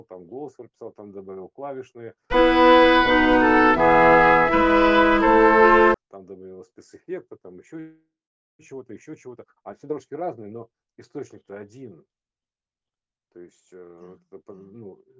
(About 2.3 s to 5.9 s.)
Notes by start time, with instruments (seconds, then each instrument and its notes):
2.30 bassoon B3, clarinet E4, oboe B4, flute F#5
3.03 bassoon B2, clarinet D#4
3.40 oboe A4
3.73 bassoon E3, clarinet B3, oboe G#4, flute E5
4.48 bassoon G#3, clarinet E4, oboe B4
5.21 bassoon A3, oboe A4, flute C5
5.59 clarinet F4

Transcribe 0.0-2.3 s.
там голос прописал, там добавил клавишные,